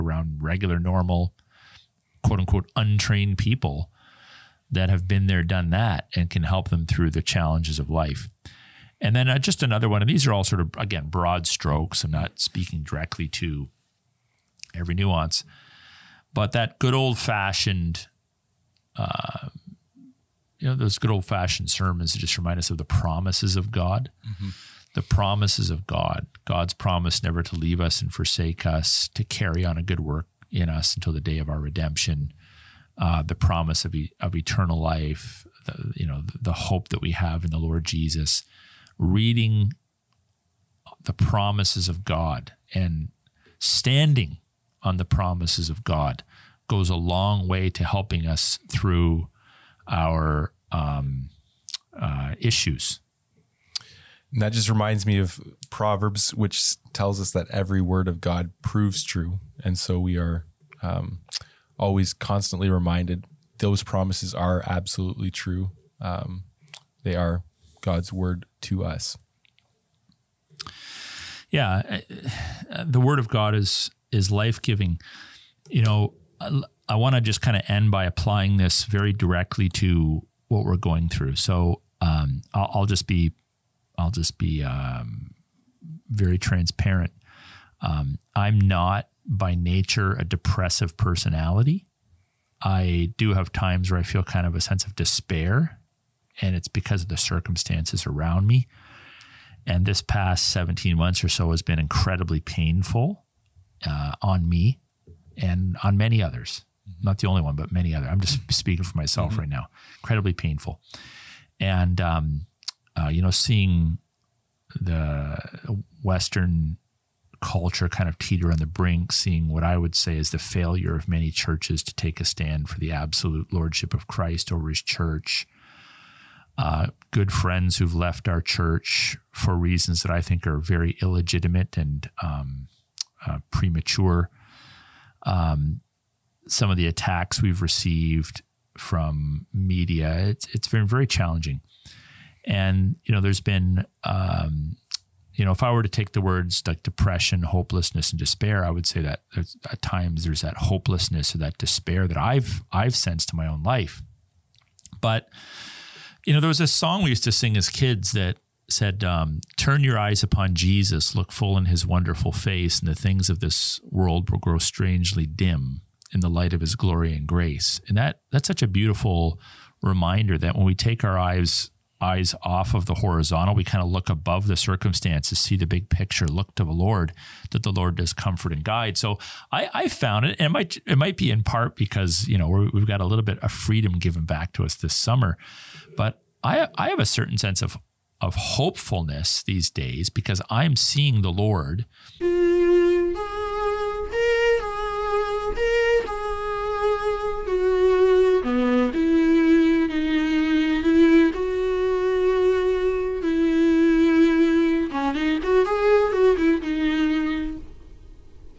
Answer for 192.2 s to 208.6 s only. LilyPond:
\new Staff \with { instrumentName = "viola" } { \time 4/4 \tempo 4 = 125 f'2 gis'2 | ais'4 gis'2 ais'4 | gis'2. fis'4~ | fis'4 b4 e'2 |
dis'2 e'4 fis'4~ | fis'2. e'4~ | e'2~ e'8 cis'8 dis'8 fis'8 | gis'4 fis'8 e'8 dis'2 | }